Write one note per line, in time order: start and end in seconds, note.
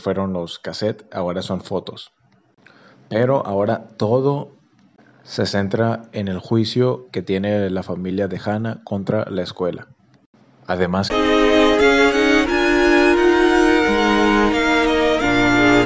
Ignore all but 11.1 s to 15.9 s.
11.10 11.78 C4
11.10 11.79 D#4
11.10 12.45 G#4
11.10 11.79 D#5
11.79 12.13 C#4
11.79 12.48 C#4
11.79 12.12 F5
12.12 12.46 D#4
12.12 12.46 F#5
12.45 13.16 D4
12.45 13.82 F4
12.45 15.51 A#4
12.45 13.16 G#5
13.16 13.84 D#4
13.16 14.52 F#5
13.83 14.52 G#3
13.83 15.20 D#4
14.52 15.20 A#3
14.52 14.86 F5
14.86 15.20 D#5
15.20 15.85 A#2
15.20 15.85 D4
15.20 15.85 F5
15.56 15.85 G#4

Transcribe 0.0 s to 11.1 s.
fueron los cassettes, ahora son fotos. Pero ahora todo se centra en el juicio que tiene la familia de Hannah contra la escuela. Además